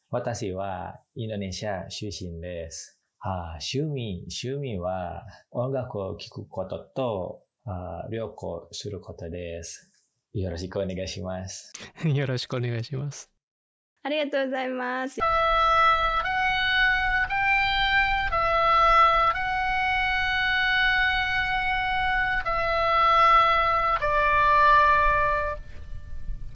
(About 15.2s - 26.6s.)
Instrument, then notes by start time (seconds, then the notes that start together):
oboe
15.20 E5
16.23 F#5
17.29 G5
18.31 E5
19.34 F#5
22.44 E5
24.00 D5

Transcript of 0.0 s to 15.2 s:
私はインドネシア出身です。趣味、趣味は音楽を聴くことと旅行することです。よろしくお願いします。よろしくお願いします。ありがとうございます。